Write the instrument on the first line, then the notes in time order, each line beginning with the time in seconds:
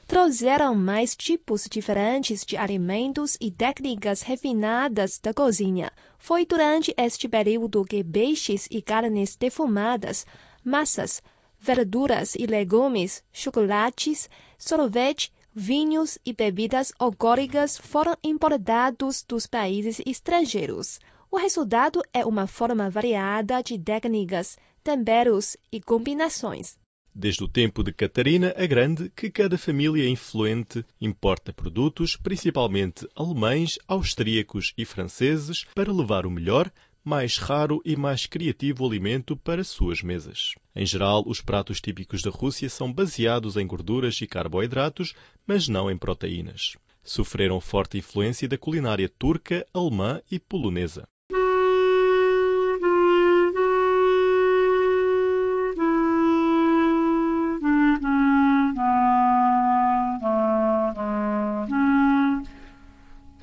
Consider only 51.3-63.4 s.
clarinet
51.30 F#4
52.79 F4
53.52 F#4
55.76 E4
57.60 D4
58.00 C#4
58.73 B3
60.20 A3
60.92 G#3
61.67 C#4